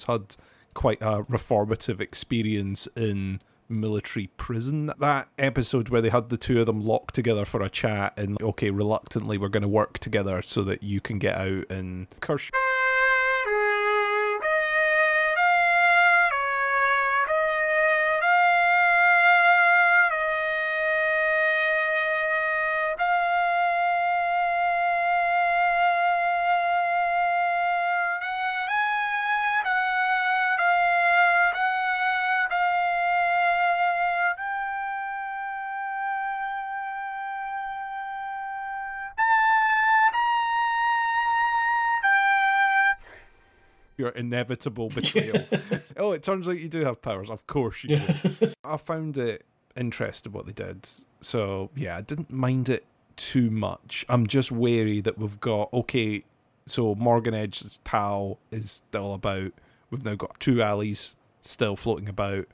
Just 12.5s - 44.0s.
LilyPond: \new Staff \with { instrumentName = "trumpet" } { \time 4/4 \tempo 4 = 63 c''4 gis'4 dis''4 f''4 | cis''4 dis''4 f''2 | dis''2. f''4~ | f''1~ |
f''8 fis''8 gis''4 fis''4 f''4 | fis''4 f''2 g''4~ | g''1 | a''4 ais''2 g''4 | }